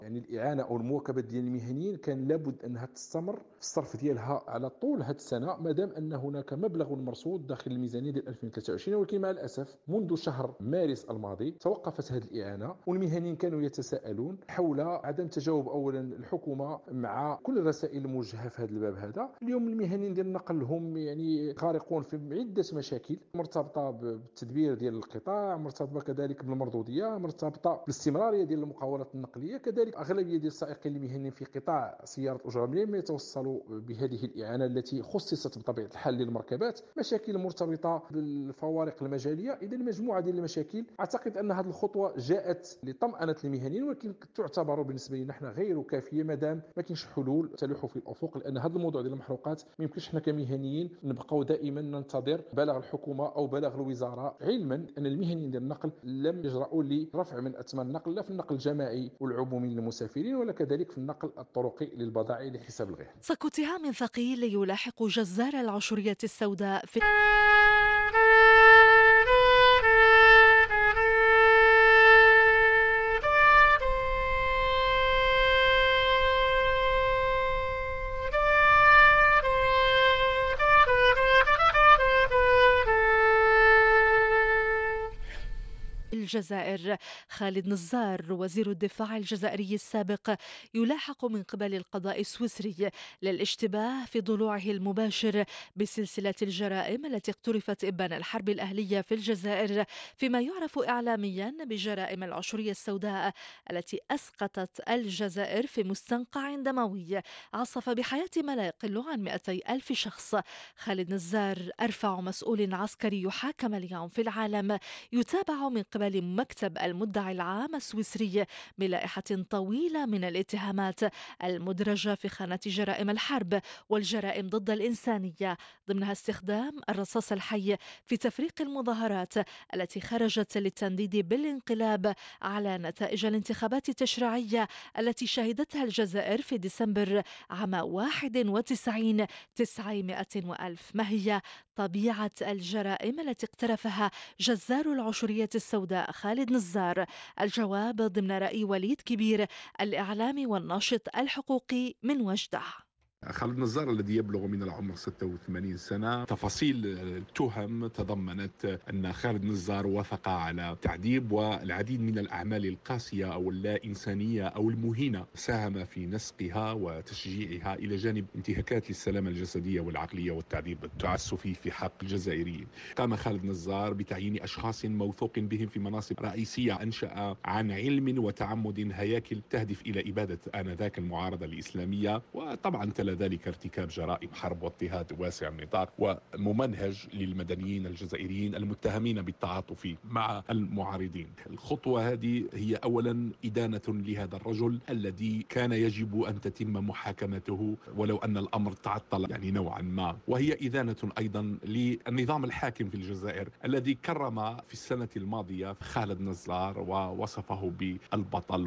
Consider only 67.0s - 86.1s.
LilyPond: \new Staff \with { instrumentName = "oboe" } { \time 4/4 \tempo 4 = 106 gis'2 a'2 | b'4 a'4. gis'8 a'4~ | a'2. d''4 | c''1~ |
c''1 | d''2 c''2 | d''8 b'8 c''8 d''16 e''16 d''8 c''8 b'4 | a'1 | }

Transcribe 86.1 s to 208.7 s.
الجزائر. خالد نزار وزير الدفاع الجزائري السابق يلاحق من قبل القضاء السويسري للاشتباه في ضلوعه المباشر بسلسلة الجرائم التي اقترفت إبان الحرب الأهلية في الجزائر فيما يعرف إعلاميا بجرائم العشرية السوداء التي أسقطت الجزائر في مستنقع دموي. عصف بحياة ما لا يقل عن 200 ألف شخص. خالد نزار أرفع مسؤول عسكري يحاكم اليوم في العالم. يتابع من قبل مكتب المدعي العام السويسري بلائحة طويلة من الاتهامات المدرجة في خانة جرائم الحرب والجرائم ضد الإنسانية ضمنها استخدام الرصاص الحي في تفريق المظاهرات التي خرجت للتنديد بالانقلاب على نتائج الانتخابات التشريعية التي شهدتها الجزائر في ديسمبر عام 91 900 وألف. ما هي طبيعة الجرائم التي اقترفها جزار العشرية السوداء خالد نزار؟ الجواب ضمن رأي وليد كبير الإعلامي والناشط الحقوقي من وجده خالد نزار الذي يبلغ من العمر 86 سنة. تفاصيل التهم تضمنت أن خالد نزار وافق على تعذيب والعديد من الأعمال القاسية أو اللا إنسانية أو المهينة ساهم في نسقها وتشجيعها إلى جانب انتهاكات للسلامة الجسدية والعقلية والتعذيب التعسفي في حق الجزائريين. قام خالد نزار بتعيين أشخاص موثوق بهم في مناصب رئيسية أنشأ عن علم وتعمد هياكل تهدف إلى إبادة آنذاك المعارضة الإسلامية. وطبعا ذلك ارتكاب جرائم حرب واضطهاد واسع النطاق وممنهج للمدنيين الجزائريين المتهمين بالتعاطف مع المعارضين. الخطوة هذه هي أولا إدانة لهذا الرجل الذي كان يجب أن تتم محاكمته ولو أن الأمر تعطل يعني نوعا ما. وهي إدانة أيضا للنظام الحاكم في الجزائر الذي كرم في السنة الماضية خالد نزار ووصفه بالبطل